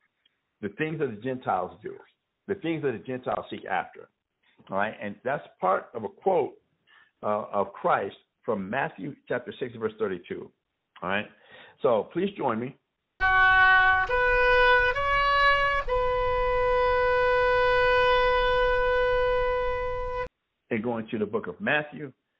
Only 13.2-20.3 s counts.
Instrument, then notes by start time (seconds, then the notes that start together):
oboe
13.20 F#4
14.08 B4
14.94 C#5
15.87 B4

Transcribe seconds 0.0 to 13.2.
the things that the Gentiles do, the things that the Gentiles seek after. All right, and that's part of a quote uh, of Christ from Matthew chapter 6, verse 32. All right, so please join me